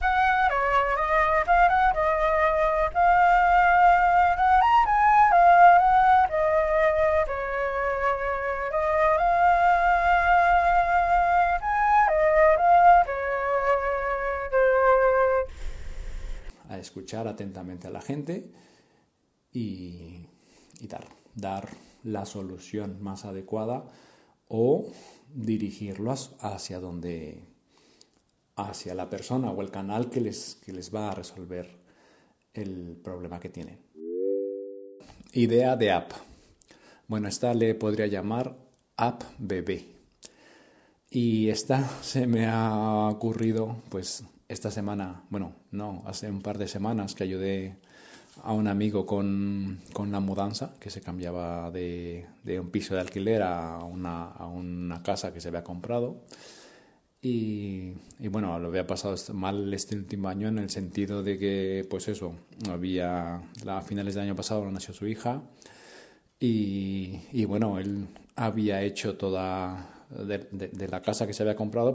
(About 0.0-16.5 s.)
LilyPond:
\new Staff \with { instrumentName = "flute" } { \time 4/4 \tempo 4 = 124 fis''4 cis''4 dis''4 f''8 fis''8 | dis''2 f''2~ | f''4 fis''8 ais''8 gis''4 f''4 | fis''4 dis''2 cis''4~ |
cis''2 dis''4 f''4~ | f''1 | gis''4 dis''4 f''4 cis''4~ | cis''2 c''2 | }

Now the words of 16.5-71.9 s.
a escuchar atentamente a la gente y, y dar, dar la solución más adecuada o dirigirlos hacia donde hacia la persona o el canal que les, que les va a resolver el problema que tienen. Idea de app. Bueno, esta le podría llamar app bebé. Y esta se me ha ocurrido pues esta semana, bueno, no, hace un par de semanas que ayudé a un amigo con, con la mudanza, que se cambiaba de, de un piso de alquiler a una, a una, casa que se había comprado. Y, y, bueno, lo había pasado mal este último año en el sentido de que, pues eso, había, a finales del año pasado nació su hija y, y bueno, él había hecho toda, de, de, la casa que se había comprado,